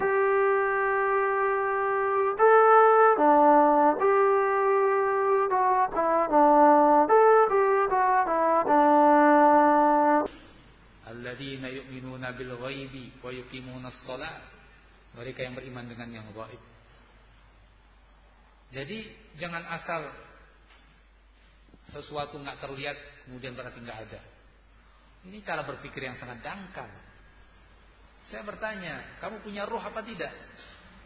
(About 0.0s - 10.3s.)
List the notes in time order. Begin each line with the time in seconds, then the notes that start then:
0.00 G4
2.38 A4
3.17 D4
3.99 G4
5.49 F#4
5.95 E4
6.29 D4
7.08 A4
7.49 G4
7.89 F#4
8.26 E4
8.67 D4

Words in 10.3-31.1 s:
Alladzina yu'minuna bil ghaibi wa yuqimuna shalah. Mereka yang beriman dengan yang gaib. Jadi jangan asal sesuatu nggak terlihat kemudian berarti nggak ada. Ini cara berpikir yang sangat dangkal. Saya bertanya, kamu punya roh apa tidak?